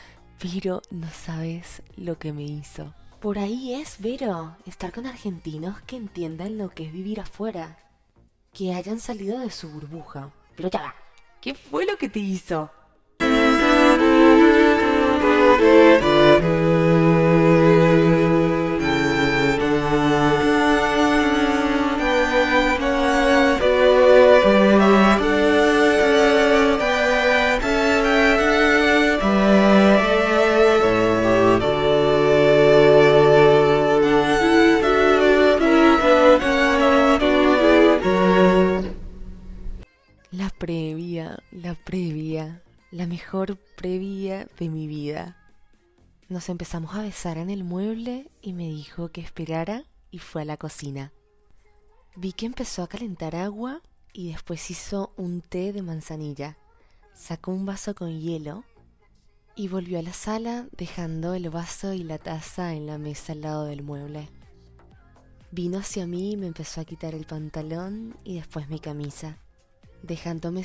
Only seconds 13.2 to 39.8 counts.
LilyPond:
<<
  \new Staff \with { instrumentName = "violin" } { \time 4/4 \tempo 4 = 75 e''4 a'4. b'8 c''8 d''8 | b'2. g''4 | fis''2. g''4 | fis''4 d''4. e''8 fis''4~ |
fis''4 g''4 a''8 g''8 fis''4 | e''2. d''4~ | d''2 fis''4 e''8 d''8 | e''4 fis''8 e''8 d''4 cis''4 | }
  \new Staff \with { instrumentName = "violin" } { \time 4/4 e'2~ e'8 gis'8 a'8 b'8 | gis'2. a'4~ | a'2. b'4 | cis''4 b'4. cis''8 d''4~ |
d''2 e''4. d''8~ | d''2 cis''4 a'4~ | a'1 | ais'8 b'8 cis''4 fis'8 gis'8 ais'4 | }
  \new Staff \with { instrumentName = "viola" } { \time 4/4 c'8 d'8 e'4 d'4 e'8 f'8 | e'1 | d'1 | cis'4 fis'4 g'4 a'4~ |
a'4 b'4 a'2 | b'4 a'4. g'8 fis'4~ | fis'2 d'8 e'8 fis'4 | e'8 d'8 cis'4 d'8 e'8 fis'4 | }
  \new Staff \with { instrumentName = "cello" } { \time 4/4 a8 b8 c'8 d'8 c'8 b8 a8 d8 | e2. cis4 | d4 d'4 cis'4 b4 | ais4 b4 g4 d'4 |
cis'4 b4 cis'4 d'4 | g4 a4 a,4 d4~ | d2. d'4 | cis'8 b8 ais4 b4 fis4 | }
>>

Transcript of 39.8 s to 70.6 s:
La previa, la previa la mejor previa de mi vida. Nos empezamos a besar en el mueble y me dijo que esperara y fue a la cocina. Vi que empezó a calentar agua y después hizo un té de manzanilla. Sacó un vaso con hielo y volvió a la sala dejando el vaso y la taza en la mesa al lado del mueble. Vino hacia mí y me empezó a quitar el pantalón y después mi camisa dejándome